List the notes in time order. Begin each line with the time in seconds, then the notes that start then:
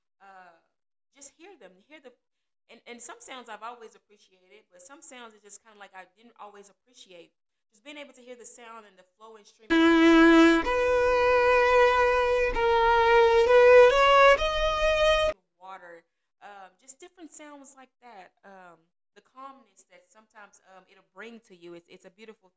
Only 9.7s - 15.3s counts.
9.70 E4
10.65 B4
12.54 A#4
13.47 B4
13.90 C#5
14.38 D#5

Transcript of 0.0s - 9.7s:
uh, just hear them, hear the and, and some sounds I've always appreciated, but some sounds are just kind of like I didn't always appreciate. Just being able to hear the sound and the flowing stream